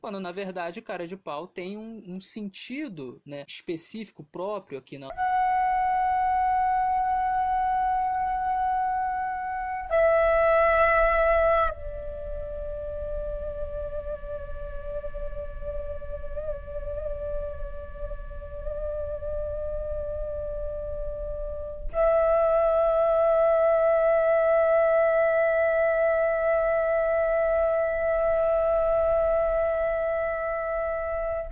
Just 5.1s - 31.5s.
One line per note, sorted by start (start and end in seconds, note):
5.10 9.89 F#5
9.89 11.69 E5
11.69 21.89 D5
21.92 31.52 E5